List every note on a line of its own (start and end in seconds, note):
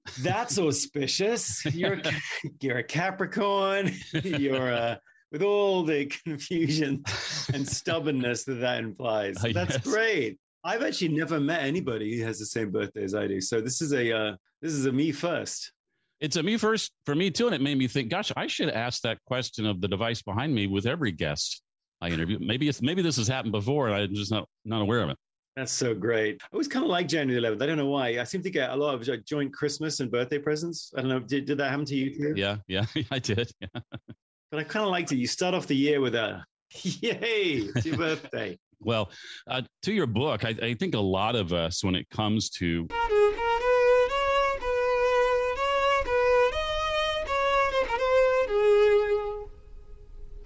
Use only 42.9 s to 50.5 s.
42.90 43.09 A#4
43.09 43.34 G#4
43.37 43.60 A#4
43.60 44.09 B4
44.09 44.57 C#5
44.61 45.55 B4
45.55 46.04 C#5
46.06 46.51 B4
46.51 47.25 D#5
47.27 47.72 C#5
47.72 47.84 C5
47.88 47.98 A#4
47.98 48.47 C5
48.47 49.44 G#4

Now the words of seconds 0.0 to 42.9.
That's auspicious. You're, you're a Capricorn. You're a, uh, with all the confusion and stubbornness that that implies. That's yes. great. I've actually never met anybody who has the same birthday as I do. So this is a uh, this is a me first it's a me first for me too, and it made me think, gosh, I should ask that question of the device behind me with every guest I interview. Maybe it's maybe this has happened before, and I'm just not not aware of it. That's so great. I was kind of like January 11th. I don't know why. I seem to get a lot of like, joint Christmas and birthday presents. I don't know. Did, did that happen to you too? Yeah, yeah, I did. Yeah. But I kind of liked it. You start off the year with a yay, it's your birthday. well, uh, to your book, I, I think a lot of us, when it comes to